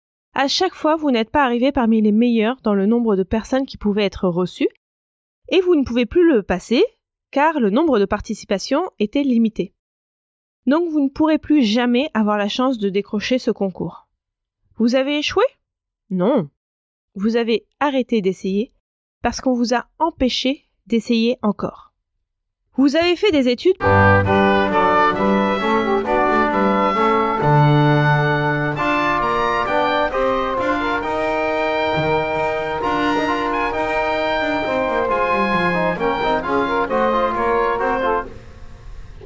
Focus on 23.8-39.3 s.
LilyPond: <<
  \new Staff \with { instrumentName = "oboe" } { \time 4/4 \tempo 4 = 133 g'4 b'4 d''4 e''4~ | e''4 d''4 e''2 | fis''2. a''4 | ais''4 g''4 dis''4 f''4 |
g''1 | ais''4. gis''8 g''2~ | g''4 gis''2 g''4 | f''4 dis''4 cis''4 c''4 | }
  \new Staff \with { instrumentName = "saxophone" } { \time 4/4 d'4 g'4 a'4 b'4 | a'8 g'8 fis'4 b'4 a'4~ | a'2. d''4~ | d''2 c''4. ais'8~ |
ais'1~ | ais'1 | c''2. ais'4 | gis'8 ais'8 c''4 ais'4. a'8 | }
  \new Staff \with { instrumentName = "trombone" } { \time 4/4 b4 d'2. | cis'4 d'2 cis'4 | d'2. f'4~ | f'4 d'4 g'4 f'4 |
dis'1 | f'8. dis'16 f'4 dis'2~ | dis'4 f'4. dis'8 cis'8 dis'8 | f'4 fis'8 f'4. fis'8 f'8 | }
  \new Staff \with { instrumentName = "double bass" } { \time 4/4 g,4 g4 fis4 g4 | a4 b8 a8 g4 a4 | d2. d'4 | ais4 b4 c'4 d'4 |
dis'2 dis4 dis'4 | d'2 dis'4. d'8 | c'8 ais8 gis8 g8 f4 ais8 c'8 | cis'4 a4 ais4 c'4 | }
>>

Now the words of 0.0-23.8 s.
À chaque fois, vous n'êtes pas arrivé parmi les meilleurs dans le nombre de personnes qui pouvaient être reçues, et vous ne pouvez plus le passer, car le nombre de participations était limité. Donc vous ne pourrez plus jamais avoir la chance de décrocher ce concours. Vous avez échoué? Non. Vous avez arrêté d'essayer parce qu'on vous a empêché d'essayer encore. Vous avez fait des études